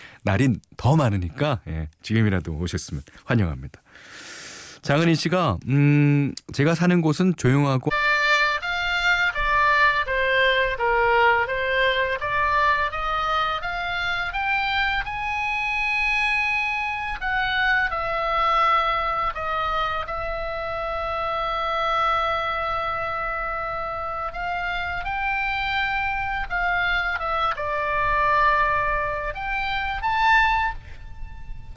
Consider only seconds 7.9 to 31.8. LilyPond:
\new Staff \with { instrumentName = "oboe" } { \time 4/4 \tempo 4 = 84 d''4 f''4 d''4 c''4 | ais'4 c''4 d''4 dis''4 | f''4 g''4 gis''2~ | gis''4 fis''4 e''2 |
dis''4 e''2.~ | e''2. f''4 | g''2 f''4 e''8 d''8~ | d''2 g''4 a''4 | }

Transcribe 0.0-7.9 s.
날이 더 많으니까 예, 지금이라도 오셨으면 환영합니다. 장은희 씨가 음 제가 사는 곳은 조용하고